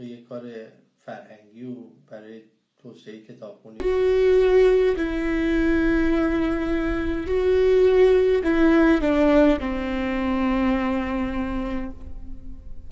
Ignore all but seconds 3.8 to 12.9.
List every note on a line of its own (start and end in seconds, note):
3.80 4.95 F#4
4.96 7.26 E4
7.26 8.42 F#4
8.43 9.01 E4
9.01 9.58 D4
9.60 11.90 C4